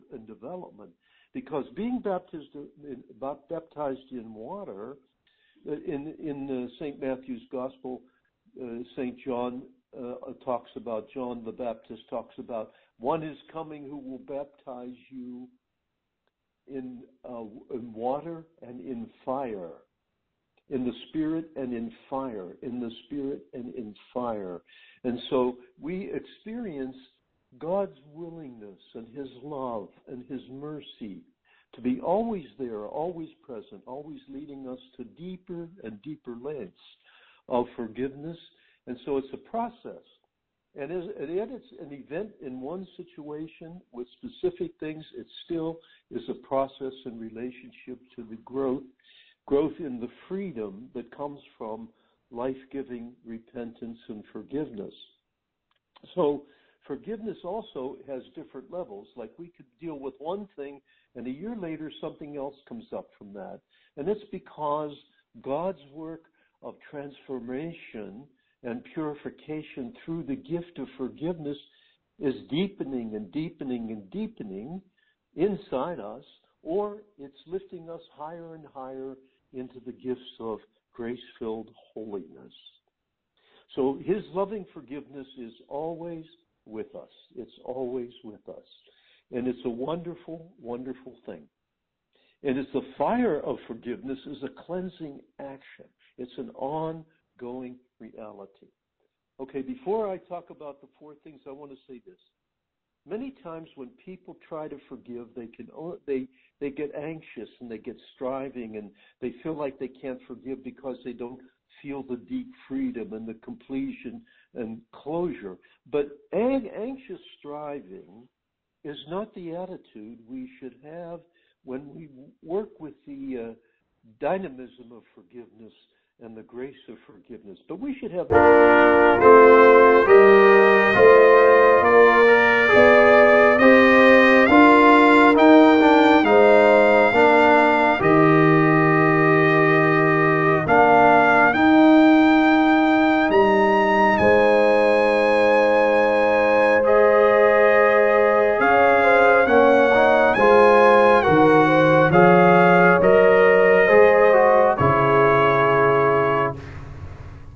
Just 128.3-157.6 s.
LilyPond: <<
  \new Staff \with { instrumentName = "trumpet" } { \time 4/4 \tempo 4 = 68 ais'4 c''4 dis''2 | d''2 dis''4 f''4 | g''4 f''2 dis''4~ | dis''2 f''4 g''4~ |
g''4 ais''4 gis''2~ | gis''4 dis''2 f''4 | fis''4 gis''4 fis''4 f''4 | dis''2 cis''2 | }
  \new Staff \with { instrumentName = "horn" } { \time 4/4 f'2 ais'4 c''4 | ais'4 d''4 c''4 ais'4~ | ais'4 c''4 ais'2~ | ais'1~ |
ais'2 c''2~ | c''2. cis''8 c''8 | cis''4 c''4 ais'8 c''8 cis''4~ | cis''4 c''4 gis'2 | }
  \new Staff \with { instrumentName = "trombone" } { \time 4/4 d'4 c'4 g'4 f'4~ | f'8 ais'8 gis'4 g'4 f'4 | dis'8 d'8 dis'4 d'4 g'4~ | g'2 d'4 dis'4~ |
dis'1~ | dis'4 gis'2. | cis'8 dis'8 f'4 fis'4 gis'4 | ais'4 gis'8 fis'8 e'2 | }
  \new Staff \with { instrumentName = "tuba" } { \time 4/4 ais4 a4 g4 a4 | ais4 b4 c'4 d'4 | dis'4 gis4 ais4 dis4~ | dis2 ais4 dis'4~ |
dis'4 g4 gis2~ | gis2. cis'4 | ais4 gis4 dis4 f4 | fis4 gis4 cis2 | }
>>